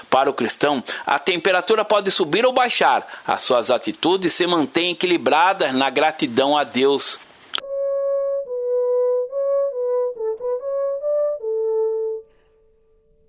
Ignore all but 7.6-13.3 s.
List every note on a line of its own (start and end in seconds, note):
7.60 8.45 C#5
8.46 9.29 B4
9.29 9.71 C#5
9.71 10.14 B4
10.16 10.37 A4
10.39 10.59 B4
10.59 11.00 C#5
11.00 11.40 D5
11.40 12.25 A4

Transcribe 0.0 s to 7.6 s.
Para o cristão, a temperatura pode subir ou baixar, as suas atitudes se mantêm equilibradas na gratidão a Deus.